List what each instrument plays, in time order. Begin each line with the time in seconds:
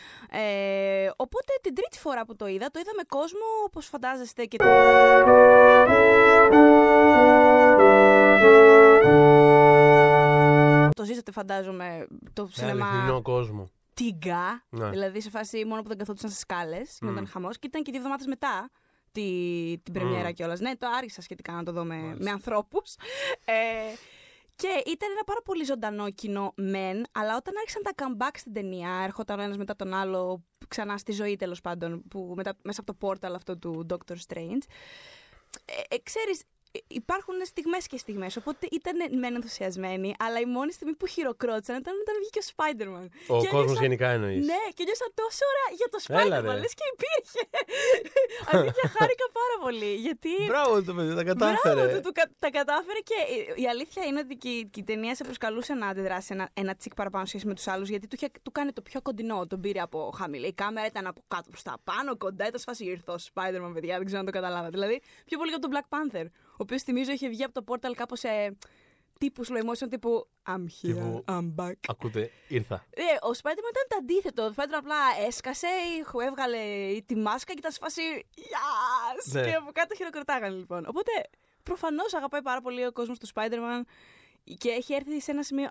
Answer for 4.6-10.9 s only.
4.60 tuba A#3, trombone F#4, horn C#5, trumpet F#5
5.24 tuba B3, horn B4, trumpet D5
5.86 tuba C#4, trombone E4, horn A4, trumpet E5
6.50 tuba D4, trombone D4, trumpet F#5
7.14 tuba B3, horn B4
7.76 tuba G3, trumpet E5
8.39 tuba A3, trombone C#4, horn A4
9.01 tuba D3, trombone D4, trumpet F#5